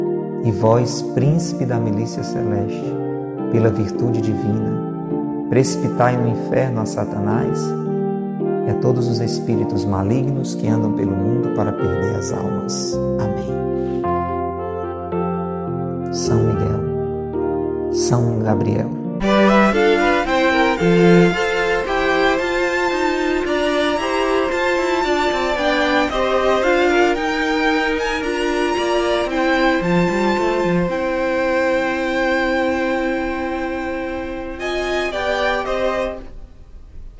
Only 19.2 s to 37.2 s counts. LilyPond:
<<
  \new Staff \with { instrumentName = "violin" } { \time 4/4 \tempo 4 = 113 d''8 e''8 f''4 g''4 f''4~ | f''4 g''4 a''2 | ais''2 a''2 | g''4 dis''4 f''4 g''4~ |
g''8 gis''8 ais''2 g''4 | a''2 g''2~ | g''1~ | g''4 gis''4 g''4 dis''4 | }
  \new Staff \with { instrumentName = "violin" } { \time 4/4 b'4 a'8 b'8 c''8 ais'8 a'4 | c''1 | d''4 c''2 d''4~ | d''4 c''4. ais'4.~ |
ais'2 d''4 c''4~ | c''1~ | c''1~ | c''4 dis''4 d''4 c''4 | }
  \new Staff \with { instrumentName = "viola" } { \time 4/4 g'4 f'4 e'4 f'4 | a'4 g'4 f'2~ | f'4 g'4 f'2 | d'4 g'4 f'4 dis'4~ |
dis'4 f'2 e'4 | f'2 e'2~ | e'1~ | e'4 f'4 g'2 | }
  \new Staff \with { instrumentName = "cello" } { \time 4/4 g4 d'4 c'4 f4 | f'4 e'4 f'4 dis'4 | d'4 e'4 f'8 e'8 d'8 c'8 | b4 c'4 d'4 dis'4~ |
dis'4 d'4 ais4 c'4 | f8 g8 a8 f8 c'2~ | c'1~ | c'2 b4 c'4 | }
>>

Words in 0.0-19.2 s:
E vós, príncipe da milícia celeste, pela virtude divina, precipitai no inferno a Satanás e a todos os espíritos malignos que andam pelo mundo para perder as almas. Amém. São Miguel, São Gabriel,